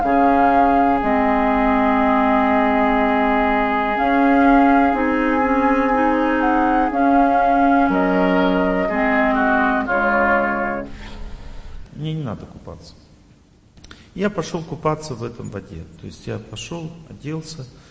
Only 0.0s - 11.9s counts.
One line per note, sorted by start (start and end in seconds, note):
0.00 1.01 C#3
0.00 1.00 C#4
0.00 7.89 G#4
0.00 0.98 F5
1.00 3.98 G#3
1.00 3.95 C4
1.00 3.97 D#5
3.95 4.92 C#4
3.95 4.93 C#4
3.95 4.95 F5
4.92 6.90 C4
4.92 5.41 D#4
4.92 6.40 G#5
5.42 5.91 C#4
5.92 6.91 D#4
6.40 6.89 F#5
6.90 7.89 C#4
6.90 8.88 C#4
6.90 7.90 F5
7.89 8.87 F#3
7.89 8.88 A#4
7.89 9.87 D#5
8.88 9.87 G#3
8.88 9.88 C4
8.88 9.34 G#4
9.34 9.83 F#4
9.86 10.86 C#3
9.86 10.87 G#3
9.86 10.84 F4
9.86 10.85 C#5